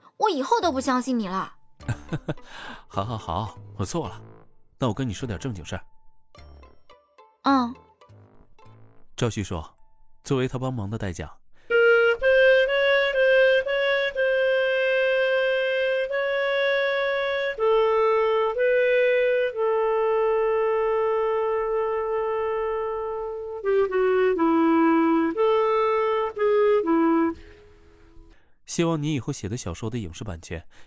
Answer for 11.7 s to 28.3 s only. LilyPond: \new Staff \with { instrumentName = "clarinet" } { \time 4/4 \tempo 4 = 123 ais'4 c''4 cis''4 c''4 | cis''4 c''2.~ | c''4 cis''2. | a'2 b'2 |
a'1~ | a'1~ | a'8 g'8 fis'4 e'2 | a'2 gis'4 e'4 | }